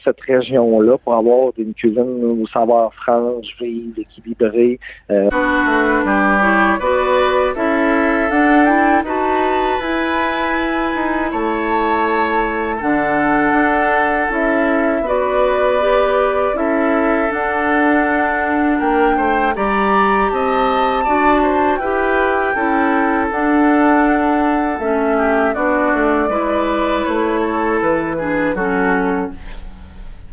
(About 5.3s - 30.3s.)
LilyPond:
<<
  \new Staff \with { instrumentName = "flute" } { \time 4/4 \tempo 4 = 80 b'4. cis''8 d''4 e''4 | fis''8 g''8 a''4 gis''2 | a''2 fis''2 | e''4 d''2 e''4 |
fis''2 g''4 ais''4 | a''2 g''2 | fis''2 e''4 d''4~ | d''4 cis''4 b'4 a'4 | }
  \new Staff \with { instrumentName = "oboe" } { \time 4/4 fis'4 g'4 b'4 a'4~ | a'4 b'2. | cis''2 a'2~ | a'4 b'2 a'4~ |
a'2 ais'8 c''8 d''4 | dis''4 d''8 c''8 b'4 a'4~ | a'2~ a'8 g'8 fis'4 | b'4. a'4 gis'8 fis'4 | }
  \new Staff \with { instrumentName = "clarinet" } { \time 4/4 d'4. e'8 fis'4 e'4 | d'8 e'8 fis'4 e'2~ | e'2 d'2 | e'4 fis'4 g'4 e'4 |
d'2. g'4~ | g'4 fis'4 g'4 e'4 | d'2 cis'4 d'4 | e'2~ e'8 d'8 cis'4 | }
  \new Staff \with { instrumentName = "bassoon" } { \time 4/4 b8 a8 g4 b4 cis'4 | d'4 dis'4 e'4. dis'8 | a2 d4 d'4 | cis'4 b2 cis'4 |
d'2 ais8 a8 g4 | c'4 d'4 e'4 cis'4 | d'2 a4 b8 a8 | gis4 a4 e4 fis4 | }
>>